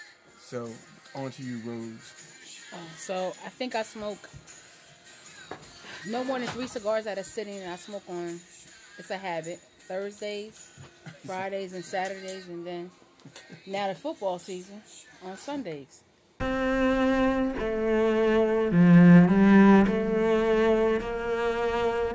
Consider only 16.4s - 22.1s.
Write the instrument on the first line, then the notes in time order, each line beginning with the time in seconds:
cello
16.40 C4
17.59 A3
18.71 F3
19.28 G3
19.87 A3
21.00 A#3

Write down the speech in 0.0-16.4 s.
So, on to you, Rose. Uh, so I think I smoke no more than three cigars at a sitting, and I smoke on. It's a habit. Thursdays, Fridays, and Saturdays, and then now the football season on Sundays.